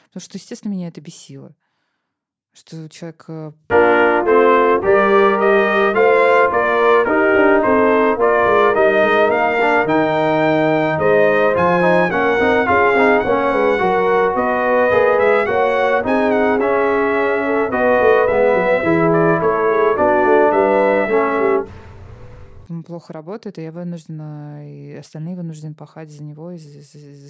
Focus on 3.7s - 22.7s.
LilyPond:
<<
  \new Staff \with { instrumentName = "trumpet" } { \time 4/4 \tempo 4 = 107 ais'4 c''4 d''4 dis''4 | f''4 d''4 ais'4 c''4 | d''4 dis''4 f''4 g''4~ | g''4 dis''4 gis''4 fis''4 |
f''4 fis''2 dis''4~ | dis''8 e''8 fis''4 gis''8 fis''8 e''4~ | e''4 dis''4 e''4. d''8 | cis''4 d''4 e''2 | }
  \new Staff \with { instrumentName = "horn" } { \time 4/4 f'2 ais'2 | c''4 ais'4 g'4 a'4 | ais'1~ | ais'4 c''2 ais'4 |
gis'4 cis''8 b'8 ais'4 b'4~ | b'4 cis''4 gis'2~ | gis'8 a'8 b'2 gis'4 | a'8 gis'8 fis'4 b'4 a'8 g'8 | }
  \new Staff \with { instrumentName = "trombone" } { \time 4/4 d'4 c'4 g'2 | f'2 dis'2 | f'4 dis'4. d'8 dis'4~ | dis'2 f'8 dis'8 cis'8 dis'8 |
f'8 dis'8 cis'4 fis'2 | gis'4 fis'4 dis'4 cis'4~ | cis'4 fis'4 b4 e'4~ | e'4 d'2 cis'4 | }
  \new Staff \with { instrumentName = "tuba" } { \time 4/4 ais4 a4 g2 | a4 ais4 dis'8 d'8 c'4 | ais8 gis8 g8 gis8 ais4 dis4~ | dis4 gis4 f4 ais8 c'8 |
cis'8 c'8 ais8 gis8 fis4 b4 | ais8 gis8 ais4 c'4 cis'4~ | cis'4 b8 a8 gis8 fis8 e4 | a4 b8 a8 g4 a4 | }
>>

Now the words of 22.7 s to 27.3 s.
плохо работает, и я вынуждена, и остальные вынуждены пахать за него, и за, за, за